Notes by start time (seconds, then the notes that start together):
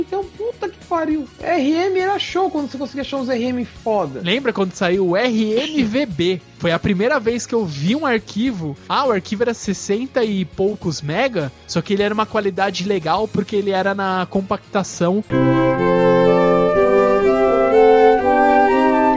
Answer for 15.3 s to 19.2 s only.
15.30 C3 C4 E4 C5
15.75 F3 A4
16.25 D5
16.73 G3 B3 G4
17.22 C4 E5
17.48 A#3
17.70 A3 A4 F#5
18.17 B3 D4 G4
18.24 G5
18.67 C4 D#4 A#5
18.92 A5